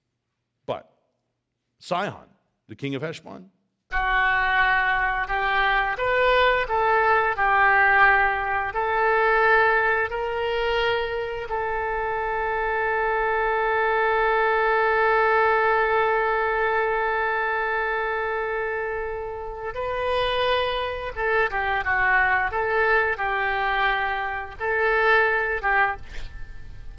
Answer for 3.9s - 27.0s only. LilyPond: \new Staff \with { instrumentName = "oboe" } { \time 4/4 \tempo 4 = 87 fis'2 g'4 b'4 | a'4 g'2 a'4~ | a'4 ais'2 a'4~ | a'1~ |
a'1~ | a'2. b'4~ | b'4 a'8 g'8 fis'4 a'4 | g'2 a'4. g'8 | }